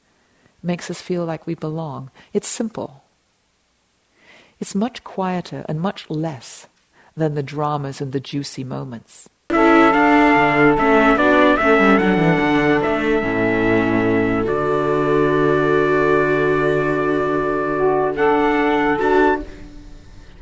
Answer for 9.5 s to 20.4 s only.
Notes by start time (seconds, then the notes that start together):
9.50 C#4 E4 A4 E5
9.93 D4 F5
10.35 D3
10.78 A3 C#4 E5
11.15 B3 D4 F#4 D5
11.57 A3 C#4 A4 E5
11.79 G3
11.98 F#3 D4 F#5
12.17 E3
12.40 D3
12.82 A3 E5
13.22 A2 C#4
14.43 D3 F#4 D5
17.75 F#4
18.16 D4 A4 F#5
18.99 D4 F#4 A5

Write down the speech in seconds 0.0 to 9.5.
It makes us feel like we belong. It's simple. It's much quieter and much less than the dramas and the juicy moments.